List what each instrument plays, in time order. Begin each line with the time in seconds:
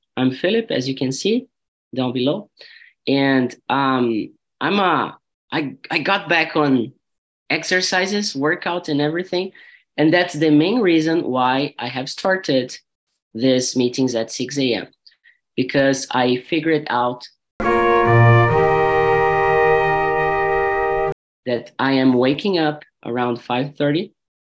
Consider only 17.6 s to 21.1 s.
17.60 double bass A#3, saxophone F4, flute A#4, trumpet C#5
18.06 double bass A#2, trumpet D5
18.49 double bass D#3, saxophone G4, trumpet D#5